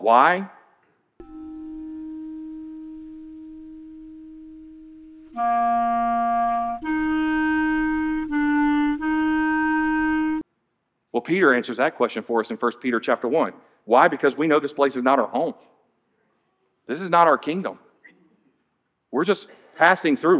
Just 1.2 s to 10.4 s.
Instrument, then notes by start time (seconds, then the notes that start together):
clarinet
1.20 D#4
5.34 A#3
6.82 D#4
8.28 D4
8.98 D#4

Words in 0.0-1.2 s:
Why?